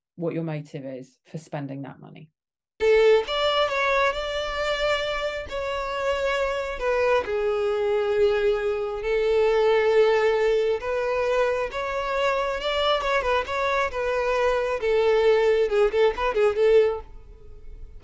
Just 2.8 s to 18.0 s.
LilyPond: \new Staff \with { instrumentName = "violin" } { \time 4/4 \tempo 4 = 135 a'4 d''4 cis''4 d''4~ | d''2 cis''2~ | cis''4 b'4 gis'2~ | gis'2 a'2~ |
a'2 b'2 | cis''2 d''4 cis''8 b'8 | cis''4 b'2 a'4~ | a'4 gis'8 a'8 b'8 gis'8 a'4 | }